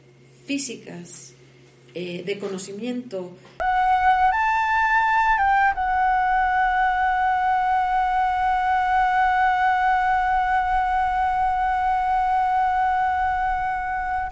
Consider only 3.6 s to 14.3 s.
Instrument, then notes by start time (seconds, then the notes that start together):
flute
3.60 F#5
4.31 A5
5.38 G5
5.74 F#5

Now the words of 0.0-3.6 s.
físicas, eh, de conocimiento